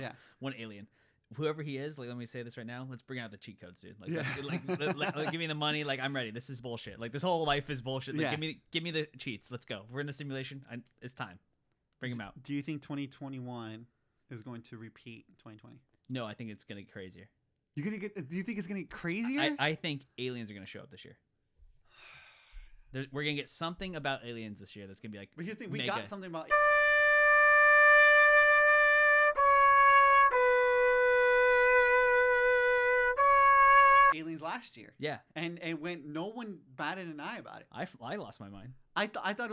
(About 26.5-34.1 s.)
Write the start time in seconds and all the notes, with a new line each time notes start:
26.50 D5
29.36 C#5
30.31 B4
33.17 C#5